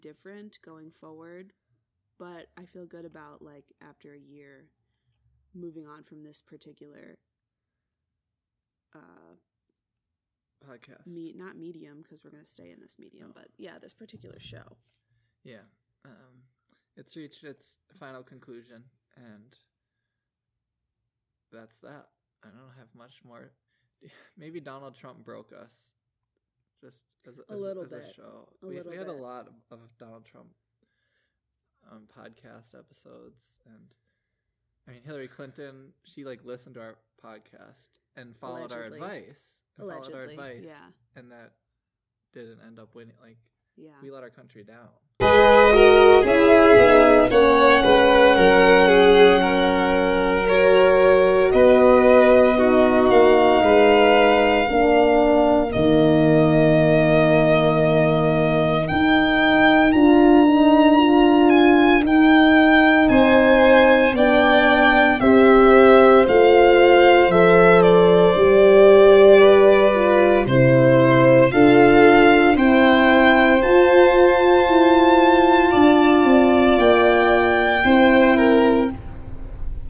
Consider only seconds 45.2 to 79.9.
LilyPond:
<<
  \new Staff \with { instrumentName = "violin" } { \time 4/4 \tempo 4 = 57 dis''4 e''4 fis''2~ | fis''4 cis''4 dis''4. f''8~ | f''2 dis''2~ | dis''4 g''4 ais''4. gis''8 |
g''4 gis''4 g''4 e''4 | f''4 e''8 d''2~ d''8 | c''4 f''4 g''4 a''4~ | a''2 g''2 | }
  \new Staff \with { instrumentName = "violin" } { \time 4/4 b'8 ais'8 gis'4 cis''8 b'8 ais'8 gis'8 | ais'2 b'4 fis'4 | b'4 ais'2.~ | ais'1~ |
ais'4 c''4 d''4 c''4~ | c''2. b'4 | c''4 a'4 c''2~ | c''4 d''2 c''8 ais'8 | }
  \new Staff \with { instrumentName = "horn" } { \time 4/4 gis'8 fis'8 e'8 dis'8 cis'2~ | cis'4 fis'2 dis'4~ | dis'4 d'4 ais2~ | ais4 dis'4 f'8 dis'8 f'4 |
dis'2 d'4 g'4 | f'4 a'4 g'4. f'8 | e'4 f'4 e'4 f'4~ | f'2. e'4 | }
  \new Staff \with { instrumentName = "tuba" } { \time 4/4 gis4 cis'8 b8 ais8 gis8 fis4~ | fis2 b4. ais8 | gis4 ais4 dis2~ | dis4 dis'4 d'2 |
dis'4 c'4 b4 c'4 | a4 f4 g2 | c4 d'4 c'4 f'4 | e'4 d'8 c'8 ais4 c'4 | }
>>